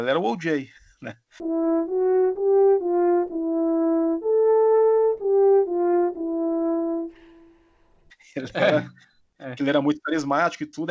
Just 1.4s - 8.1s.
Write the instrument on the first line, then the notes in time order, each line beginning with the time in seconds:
horn
1.40 E4
1.87 F#4
2.35 G4
2.80 F4
3.30 E4
4.21 A4
5.20 G4
5.66 F4
6.15 E4